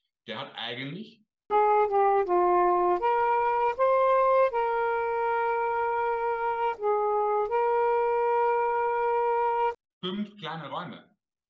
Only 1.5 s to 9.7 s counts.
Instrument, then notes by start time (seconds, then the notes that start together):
saxophone
1.50 G#4
1.87 G4
2.25 F4
2.99 A#4
3.77 C5
4.51 A#4
6.77 G#4
7.48 A#4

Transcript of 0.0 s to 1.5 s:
der hat eigentlich